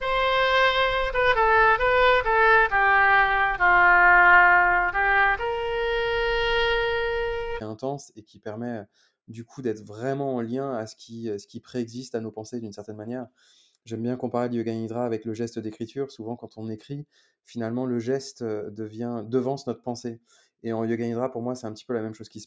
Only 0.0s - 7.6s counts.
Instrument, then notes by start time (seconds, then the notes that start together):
oboe
0.00 C5
1.13 B4
1.35 A4
1.78 B4
2.24 A4
2.70 G4
3.58 F4
4.93 G4
5.38 A#4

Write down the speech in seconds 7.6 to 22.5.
intense et qui permet du coup d'être vraiment en lien à ce qui, ce qui préexiste à nos pensées d'une certaine manière. J'aime bien comparer le yoga nidra avec le geste d'écriture. Souvent, quand on écrit, finalement, le geste euh, devient devance notre pensée. Et en yoga nidra, pour moi, c'est un petit peu la même chose qui se